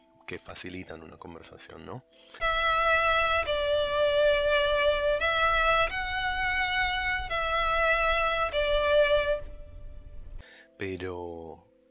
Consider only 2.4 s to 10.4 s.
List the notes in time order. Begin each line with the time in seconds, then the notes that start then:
2.40 E5
3.46 D5
5.19 E5
5.89 F#5
7.29 E5
8.52 D5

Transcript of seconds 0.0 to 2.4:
que facilitan una conversación, ¿no?